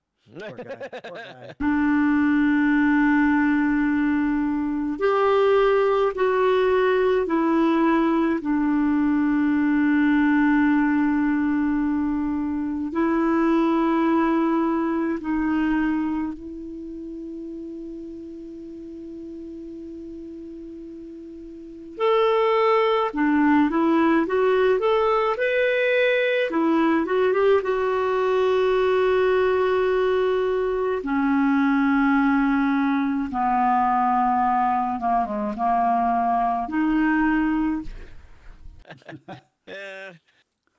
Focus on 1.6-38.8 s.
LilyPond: \new Staff \with { instrumentName = "clarinet" } { \time 4/4 \tempo 4 = 53 d'2. g'4 | fis'4 e'4 d'2~ | d'2 e'2 | dis'4 e'2.~ |
e'2 a'4 d'8 e'8 | fis'8 a'8 b'4 e'8 fis'16 g'16 fis'4~ | fis'2 cis'2 | b4. ais16 gis16 ais4 dis'4 | }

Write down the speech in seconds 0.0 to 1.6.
Poor guy. Poor